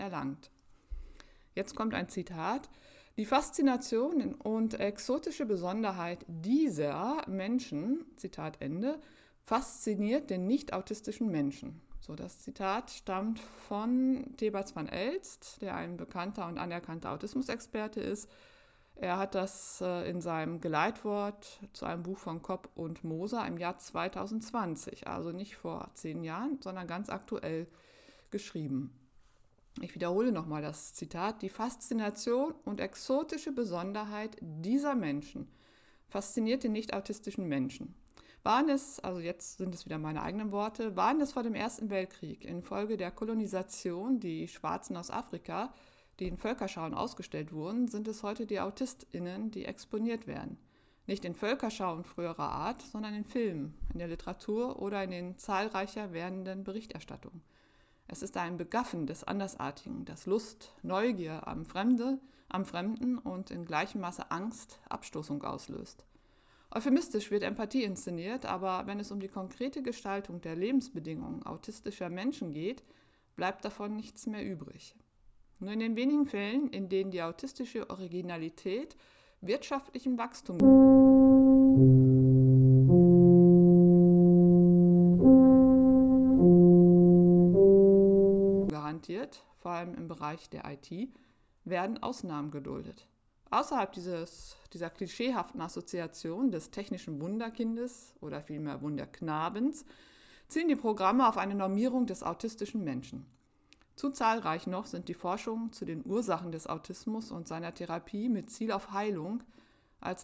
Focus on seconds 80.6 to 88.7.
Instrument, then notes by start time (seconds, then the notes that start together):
tuba
80.60 C4
81.75 C3
82.88 F3
85.23 C4
86.38 F3
87.53 G3